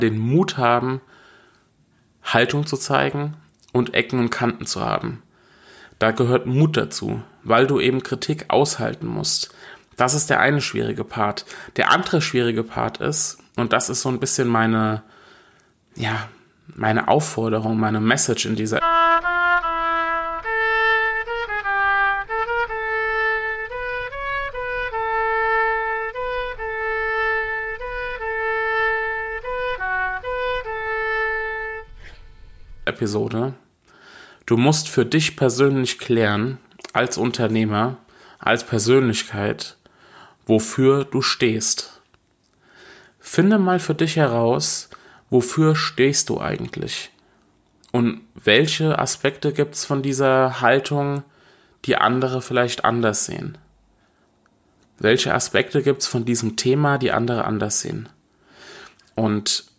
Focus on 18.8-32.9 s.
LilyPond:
\new Staff \with { instrumentName = "oboe" } { \time 4/4 \tempo 4 = 147 e'4 f'4 e'2 | a'2 ais'8 gis'8 g'4~ | g'8 a'8 ais'8 a'2~ a'8 | b'4 cis''4 b'4 a'4~ |
a'2 b'4 a'4~ | a'2 b'4 a'4~ | a'2 b'4 fis'4 | b'4 a'2. | }